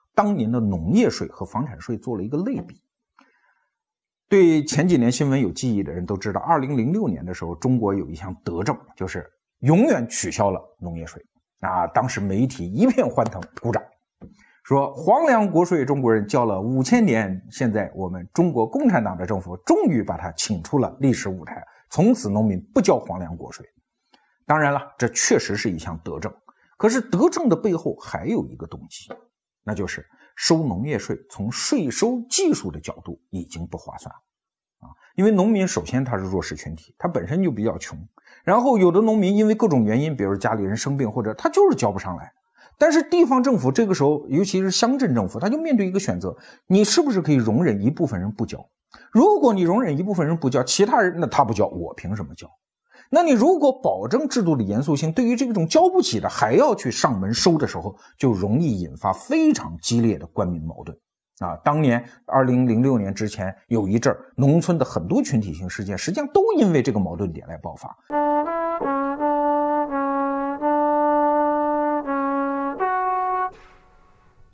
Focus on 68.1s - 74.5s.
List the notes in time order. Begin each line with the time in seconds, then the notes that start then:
68.10 D4
68.45 E4
68.83 C#4
69.18 D4
69.88 C#4
70.59 D4
72.04 C#4
72.79 F#4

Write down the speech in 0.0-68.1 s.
当年的农业税和房产税做了一个类比。对前几年新闻有记忆的人都知道，二零零六年的时候，中国有一项德政，就是永远取消了农业税。啊，当时媒体一片欢腾，鼓掌，说皇粮国税中国人交了五千年，现在我们中国共产党的政府终于把它请出了历史舞台，从此农民不交皇粮国税。当然了，这确实是一项德政，可是德政的背后还有一个动机，那就是。收农业税，从税收技术的角度已经不划算了啊！因为农民首先他是弱势群体，他本身就比较穷，然后有的农民因为各种原因，比如家里人生病或者他就是交不上来。但是地方政府这个时候，尤其是乡镇政府，他就面对一个选择：你是不是可以容忍一部分人不交？如果你容忍一部分人不交，其他人那他不交，我凭什么交？那你如果保证制度的严肃性，对于这种交不起的还要去上门收的时候，就容易引发非常激烈的官民矛盾啊！当年二零零六年之前有一阵儿，农村的很多群体性事件，实际上都因为这个矛盾点来爆发。